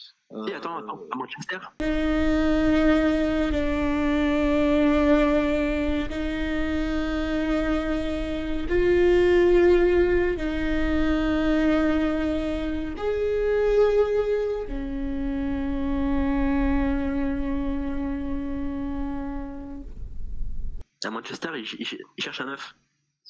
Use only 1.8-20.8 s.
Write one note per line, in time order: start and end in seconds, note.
1.80 3.51 D#4
3.51 6.09 D4
6.09 8.66 D#4
8.68 10.37 F4
10.37 12.94 D#4
12.97 14.67 G#4
14.67 19.81 C#4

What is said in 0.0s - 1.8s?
Euh, Si, attends, attends, à Manchester,